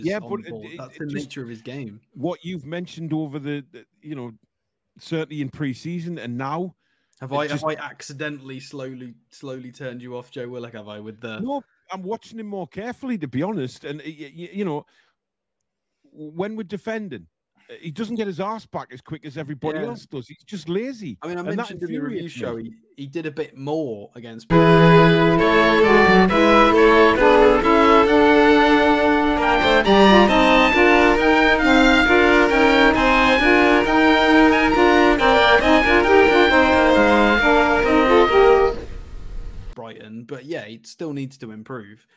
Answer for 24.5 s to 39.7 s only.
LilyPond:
<<
  \new Staff \with { instrumentName = "oboe" } { \time 4/4 \tempo 4 = 135 b'2 cis''4 d''4 | e''4 cis''4 b'8 a'8 e''4 | fis''2. g''4 | ais''4 a''2 g''4 |
f''2 g''4 gis''4~ | gis''4 g''4. gis''8 ais''4 | g''4 gis''4 g''2 | f''2 dis''2 | }
  \new Staff \with { instrumentName = "violin" } { \time 4/4 gis'2 a'2 | b'4 a'4 gis'4 a'4~ | a'2. ais'8 c''8 | d''4 dis''4 ais'2 |
f''4 ais'2 c''4 | ais'1 | d''4 dis''8 ais'4. c''4~ | c''4 ais'4. a'8 ais'4 | }
  \new Staff \with { instrumentName = "saxophone" } { \time 4/4 e'2. fis'4 | e'2 d'4 e'4 | d'1 | g'8 f'8 dis'4 f'4 dis'4 |
c'4 f'4 dis'2 | f'4 dis'2 f'4 | ais'4 dis'8 f'8 g'8 f'8 dis'4~ | dis'4 d'4 dis'8 f'8 g'4 | }
  \new Staff \with { instrumentName = "cello" } { \time 4/4 e2 a4 gis8 fis8 | gis4 a4 b4 cis'4 | d'2. ais8 a8 | g4 c'4 d'4 dis'4~ |
dis'4 d'4 cis'4 c'4 | d'4 dis'2 d'4 | c'8 ais8 c'8 d'8 dis'8 d'8 c'8 ais8 | gis4 ais4 c'4 ais4 | }
>>